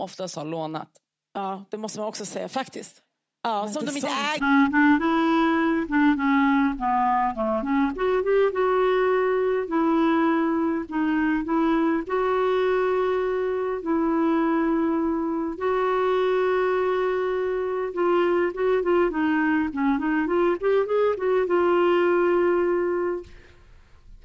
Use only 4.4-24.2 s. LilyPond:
\new Staff \with { instrumentName = "clarinet" } { \time 4/4 \tempo 4 = 102 cis'8 d'8 e'4. d'8 cis'4 | b4 a8 cis'8 fis'8 g'8 fis'4~ | fis'4 e'2 dis'4 | e'4 fis'2. |
e'2. fis'4~ | fis'2. f'4 | fis'8 f'8 dis'4 cis'8 dis'8 f'8 g'8 | gis'8 fis'8 f'2. | }